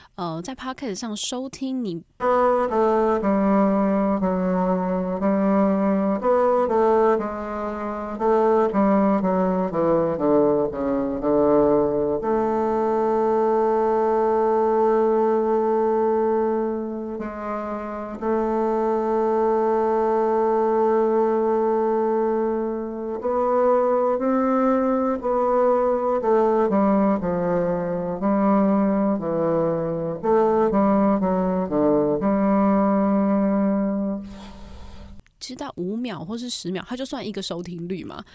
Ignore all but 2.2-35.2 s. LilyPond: \new Staff \with { instrumentName = "bassoon" } { \time 4/4 \tempo 4 = 60 b8 a8 g4 fis4 g4 | b8 a8 gis4 a8 g8 fis8 e8 | d8 cis8 d4 a2~ | a2. gis4 |
a1~ | a4 b4 c'4 b4 | a8 g8 f4 g4 e4 | a8 g8 fis8 d8 g2 | }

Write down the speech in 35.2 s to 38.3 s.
知道五秒或是十秒，它就算一个收听率嘛。